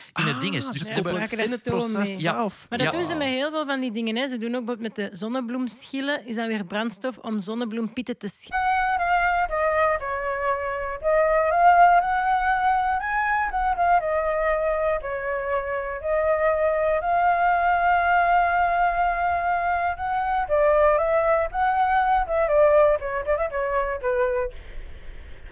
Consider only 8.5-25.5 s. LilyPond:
\new Staff \with { instrumentName = "flute" } { \time 4/4 \tempo 4 = 120 fis''4 f''4 dis''4 cis''4~ | cis''4 dis''4 f''4 fis''4~ | fis''4 gis''4 fis''8 f''8 dis''4~ | dis''4 cis''2 dis''4~ |
dis''4 f''2.~ | f''2. fis''4 | d''4 e''4 fis''4. e''8 | d''4 cis''8 d''16 e''16 cis''4 b'4 | }